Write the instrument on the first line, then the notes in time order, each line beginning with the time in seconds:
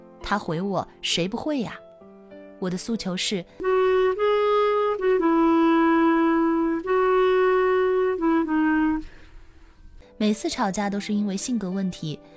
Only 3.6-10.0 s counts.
clarinet
3.60 F#4
4.15 G#4
4.99 F#4
5.19 E4
6.83 F#4
8.17 E4
8.44 D#4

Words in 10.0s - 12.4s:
每次吵架都是因为性格问题，